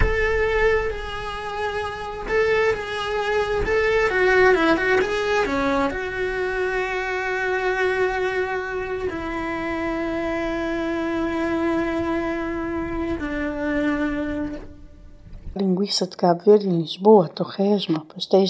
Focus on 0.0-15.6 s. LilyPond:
\new Staff \with { instrumentName = "cello" } { \time 4/4 \tempo 4 = 132 a'2 gis'2~ | gis'4 a'4 gis'2 | a'4 fis'4 e'8 fis'8 gis'4 | cis'4 fis'2.~ |
fis'1 | e'1~ | e'1~ | e'4 d'2. | }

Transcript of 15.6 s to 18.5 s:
linguiça de Cabo Verde em Lisboa, torresmo, pastéis